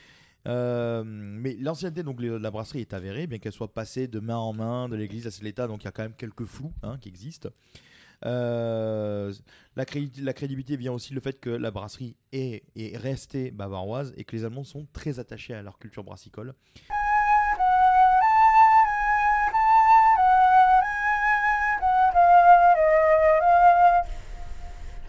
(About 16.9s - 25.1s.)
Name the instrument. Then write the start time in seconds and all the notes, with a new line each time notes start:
flute
16.90 G#5
17.57 F#5
18.20 A5
18.84 G#5
19.52 A5
20.16 F#5
20.81 G#5
21.79 F#5
22.13 F5
22.74 D#5
23.40 F5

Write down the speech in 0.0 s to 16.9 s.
Euh, mais l'ancienneté donc de la brasserie est avérée, bien qu'elle soit passée de main en main de l'église à l'État, donc il y a quand même quelques flous hein, qui existent. Euh, la, crédi- la crédibilité vient aussi le fait que la brasserie est, est restée bavaroise et que les Allemands sont très attachés à leur culture brassicole.